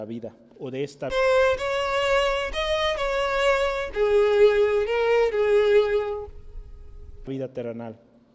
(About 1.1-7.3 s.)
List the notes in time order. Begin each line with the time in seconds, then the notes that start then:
1.10 C5
1.58 C#5
2.53 D#5
2.96 C#5
3.93 G#4
4.86 A#4
5.31 G#4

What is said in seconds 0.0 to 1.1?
vida o de esta